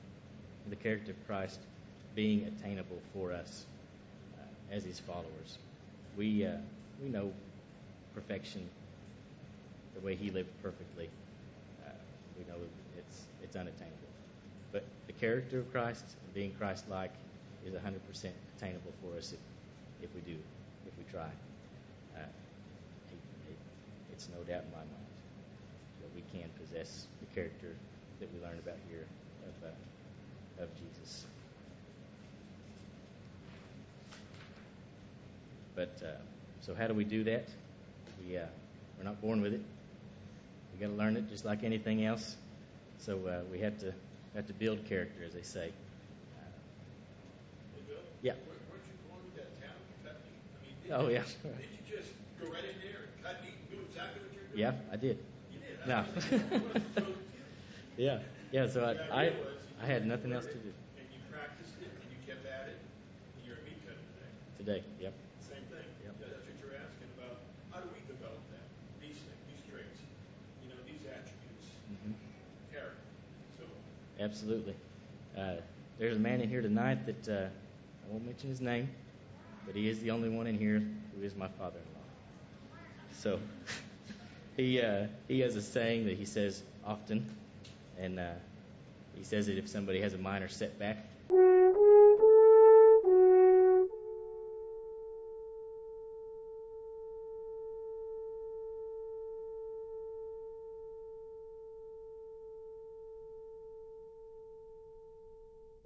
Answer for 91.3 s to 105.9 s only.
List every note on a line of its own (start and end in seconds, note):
91.30 91.73 F#4
91.74 92.17 G#4
92.19 93.03 A4
93.03 93.89 F#4
93.89 105.85 A4